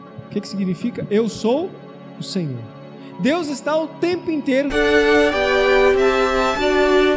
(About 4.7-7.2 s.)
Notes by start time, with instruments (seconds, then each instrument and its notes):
4.70 cello D4, viola A4, violin D5 F#5
5.31 cello B3, viola G4, violin G5
5.93 cello C4, violin E5
5.99 violin A5
6.56 cello D4, viola F#4, violin D5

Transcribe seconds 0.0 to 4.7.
O que, que significa? Eu sou o Senhor. Deus está o tempo inteiro